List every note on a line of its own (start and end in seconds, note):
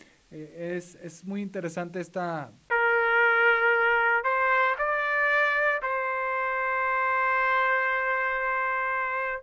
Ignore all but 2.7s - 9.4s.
2.70 4.23 A#4
4.23 4.75 C5
4.78 5.81 D5
5.82 9.42 C5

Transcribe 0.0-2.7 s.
es, es muy interesante esta